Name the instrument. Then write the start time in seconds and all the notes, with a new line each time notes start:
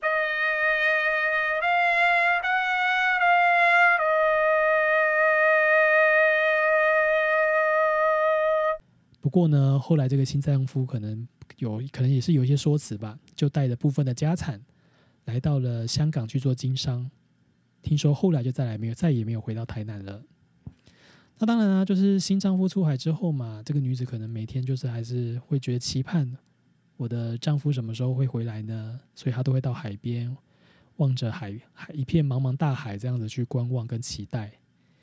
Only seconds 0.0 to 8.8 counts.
trumpet
0.02 D#5
1.61 F5
2.42 F#5
3.19 F5
3.98 D#5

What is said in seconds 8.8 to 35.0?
不过呢，后来这个新丈夫可能有可能也是有一些说辞吧，就带着部分的家产来到了香港去做经商。听说后来就再来没有再也没有回到台南了。那当然啊，就是新丈夫出海之后嘛，这个女子可能每天就是还是会觉得期盼我的丈夫什么时候会回来呢？所以她都会到海边。望着海海一片茫茫大海，这样子去观望跟期待，